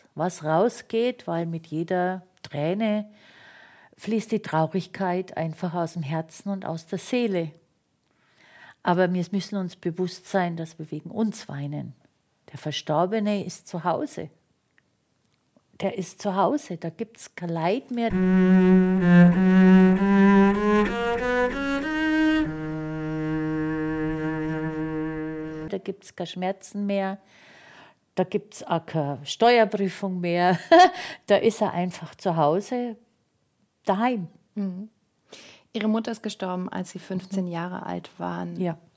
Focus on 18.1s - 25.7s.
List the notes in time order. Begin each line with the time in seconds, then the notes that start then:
18.12 F#3
19.00 F3
19.35 F#3
19.97 G3
20.55 G#3
20.88 A#3
21.19 B3
21.52 C#4
21.82 D#4
22.45 D#3